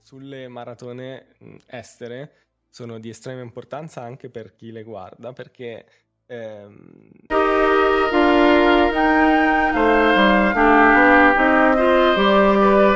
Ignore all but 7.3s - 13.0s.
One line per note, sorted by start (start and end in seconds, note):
7.30 8.10 D#4
7.30 8.11 G4
7.30 9.72 A#4
7.30 8.11 D#5
8.11 8.90 D4
8.11 8.91 F4
8.11 8.92 F5
8.90 9.71 D#4
8.90 10.54 D#4
8.90 9.73 G5
9.73 10.14 A3
9.73 10.55 C5
9.73 11.35 F5
10.15 10.53 G3
10.53 10.93 A3
10.53 11.34 D4
10.53 11.76 G4
10.93 11.34 B3
11.34 12.15 C4
11.34 11.74 D#4
11.34 12.17 D#5
11.76 12.15 F4
11.76 12.57 C5
12.15 12.96 G3
12.15 12.96 G4
12.15 12.96 D5
12.60 12.96 B4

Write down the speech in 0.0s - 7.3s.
Sulle maratone estere sono di estrema importanza anche per chi le guarda, perché ehm,